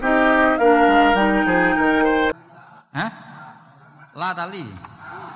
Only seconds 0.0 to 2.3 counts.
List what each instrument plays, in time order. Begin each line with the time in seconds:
0.00 bassoon C4, clarinet D#4, oboe G4, flute D#5
0.57 bassoon A#3, clarinet D4, oboe A#4, flute F5
0.86 bassoon G#3
1.13 bassoon G3, clarinet D#4, flute G5
1.46 bassoon F3, oboe G#4
1.76 bassoon D#3, oboe A#4
2.04 oboe C5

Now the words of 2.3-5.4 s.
Hah? La tali.